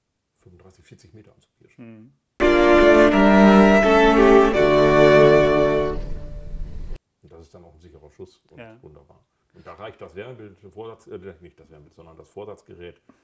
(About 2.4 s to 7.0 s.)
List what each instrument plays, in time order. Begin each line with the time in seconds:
2.40 cello A#3, viola D4, violin F4 D5
2.79 cello A3
3.11 cello G3, violin A#4 E5
3.82 cello A3, viola C#4, violin A4
4.17 violin G4
4.53 cello D3, viola A3, violin F#4 D5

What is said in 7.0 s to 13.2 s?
Und das ist dann auch ein sicherer Schuss und Mhm. Ja. wunderbar. Und da reicht das Wärmebild, Vorsatz, äh, nicht das Wärmebild, sondern das Vorsatzgerät